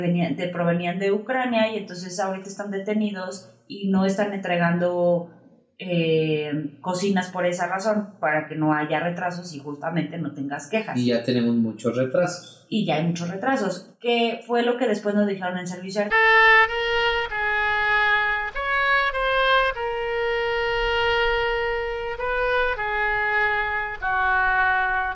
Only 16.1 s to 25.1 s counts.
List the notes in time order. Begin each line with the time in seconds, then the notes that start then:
16.10 A4
16.68 A#4
17.30 G#4
18.54 C#5
19.12 C5
19.75 A#4
22.18 B4
22.77 G#4
24.01 F#4